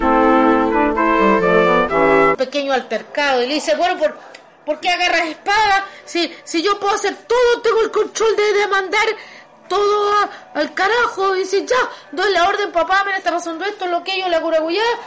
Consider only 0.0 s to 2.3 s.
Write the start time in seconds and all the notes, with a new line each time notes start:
0.00 A3 C4 E4 A4
0.70 D4 B4
0.94 E4 A4 C5
1.19 G3
1.38 F3 A3 D5
1.65 B3
1.88 E3 C#4 G4 E5